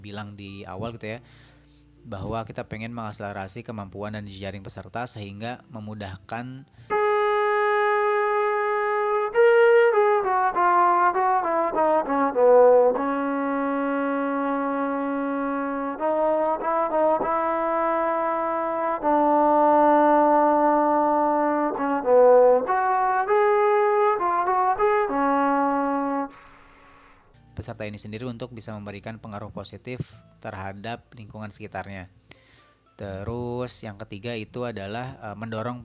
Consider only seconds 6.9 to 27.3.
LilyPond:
\new Staff \with { instrumentName = "trombone" } { \time 4/4 \tempo 4 = 99 gis'1 | ais'4 gis'8 fis'8 f'4 fis'8 e'8 | dis'8 cis'8 b4 cis'2~ | cis'2. dis'4 |
e'8 dis'8 e'2. | d'1~ | d'8 cis'8 b4 fis'4 gis'4~ | gis'8 f'8 fis'8 gis'8 cis'2 | }